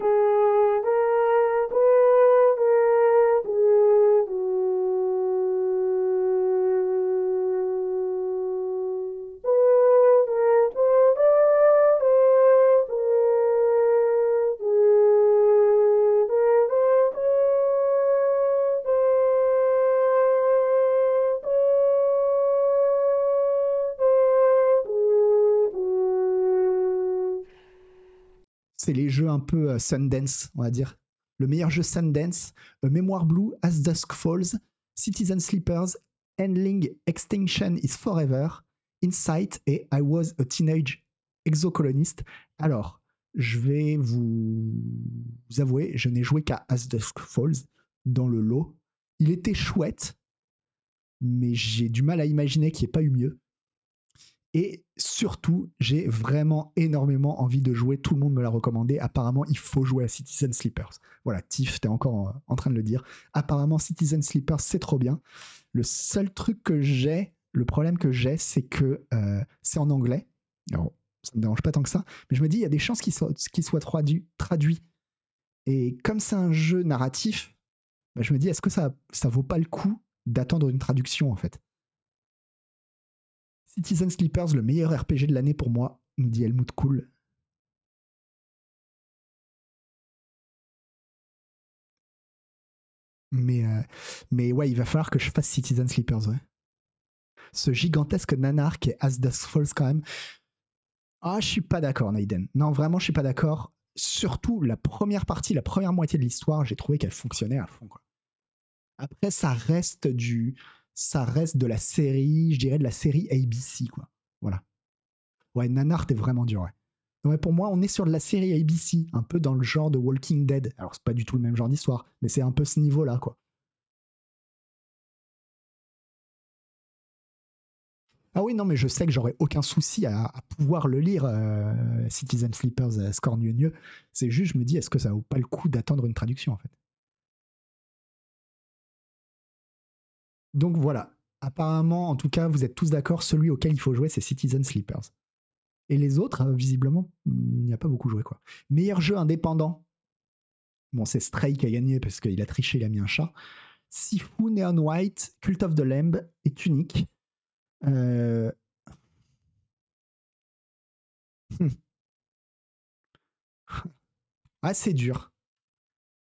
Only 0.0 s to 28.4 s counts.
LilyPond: \new Staff \with { instrumentName = "horn" } { \time 4/4 \tempo 4 = 70 gis'4 ais'4 b'4 ais'4 | gis'4 fis'2.~ | fis'2. b'4 | ais'8 c''8 d''4 c''4 ais'4~ |
ais'4 gis'2 ais'8 c''8 | cis''2 c''2~ | c''4 cis''2. | c''4 gis'4 fis'2 | }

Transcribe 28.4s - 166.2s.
c'est les jeux un peu euh, Sundance, on va dire. Le meilleur jeu Sundance, Memoir Blue, As Dusk Falls, Citizen Sleepers, Endling Extinction is Forever, Insight et I Was a Teenage exocoloniste. Alors, je vais vous, avouer, je n'ai joué qu'à As Dusk Falls dans le lot. Il était chouette, mais j'ai du mal à imaginer qu'il n'y ait pas eu mieux. Et surtout, j'ai vraiment énormément envie de jouer. Tout le monde me l'a recommandé. Apparemment, il faut jouer à Citizen Sleepers. Voilà, Tiff, t'es encore en train de le dire. Apparemment, Citizen Sleepers, c'est trop bien. Le seul truc que j'ai, le problème que j'ai, c'est que euh, c'est en anglais. Alors, ça me dérange pas tant que ça. Mais je me dis, il y a des chances qu'il soit, soit traduit. Et comme c'est un jeu narratif, bah, je me dis, est-ce que ça, ça vaut pas le coup d'attendre une traduction, en fait? Citizen Sleepers, le meilleur RPG de l'année pour moi, nous dit Helmut Cool. Mais, euh, mais ouais, il va falloir que je fasse Citizen Sleepers, ouais. Ce gigantesque nanar qui est As Dusk Falls quand même. Ah, je suis pas d'accord, Naiden. Non, vraiment, je suis pas d'accord. Surtout la première partie, la première moitié de l'histoire, j'ai trouvé qu'elle fonctionnait à fond. Après, ça reste du, ça reste de la série, je dirais de la série ABC, quoi. Voilà. Ouais, Nanar, t'es vraiment dur. Ouais, pour moi, on est sur de la série ABC, un peu dans le genre de Walking Dead. Alors, c'est pas du tout le même genre d'histoire, mais c'est un peu ce niveau-là, quoi. Ah oui, non, mais je sais que j'aurais aucun souci à, pouvoir le lire, euh, Citizen Sleepers euh, score mieux. C'est juste, je me dis, est-ce que ça vaut pas le coup d'attendre une traduction, en fait? Donc voilà. Apparemment, en tout cas, vous êtes tous d'accord, celui auquel il faut jouer, c'est Citizen Sleepers. Et les autres, euh, visiblement, il n'y a pas beaucoup joué, quoi. Meilleur jeu indépendant. Bon, c'est Stray qui a gagné parce qu'il a triché, il a mis un chat. Sifu, Neon White, Cult of the Lamb et Tunic. Euh, ah, c'est dur.